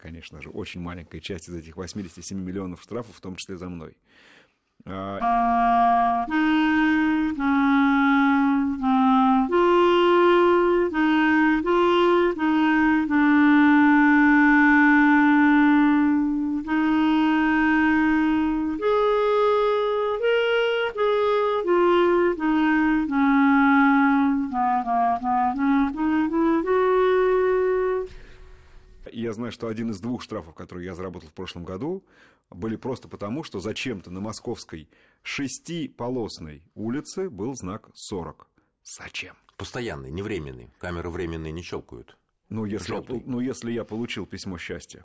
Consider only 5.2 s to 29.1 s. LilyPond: \new Staff \with { instrumentName = "clarinet" } { \time 4/4 \tempo 4 = 84 ais4. dis'4. cis'4~ | cis'4 c'4 f'2 | dis'4 f'4 dis'4 d'4~ | d'1 |
dis'2. gis'4~ | gis'4 ais'4 gis'4 f'4 | dis'4 cis'2 b8 ais8 | b8 cis'8 dis'8 e'8 fis'2 | }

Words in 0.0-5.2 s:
конечно же, очень маленькая часть из этих 87 миллионов штрафов, в том числе за мной. А,